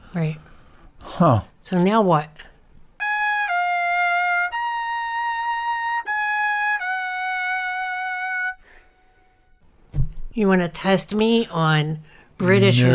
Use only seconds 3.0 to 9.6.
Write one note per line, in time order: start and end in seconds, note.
3.00 3.48 G#5
3.48 4.50 F5
4.51 6.03 A#5
6.05 6.79 G#5
6.79 8.57 F#5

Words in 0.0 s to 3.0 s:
Right. Huh? So now what?